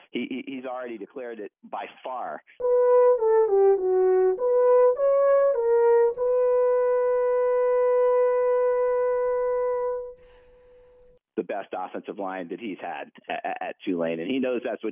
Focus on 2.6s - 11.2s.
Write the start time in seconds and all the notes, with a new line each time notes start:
2.60 B4
3.18 A4
3.48 G4
3.77 F#4
4.38 B4
4.96 C#5
5.54 A#4
6.16 B4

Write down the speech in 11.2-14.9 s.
the best offensive line that he's had at, at Tulane, and he knows that's what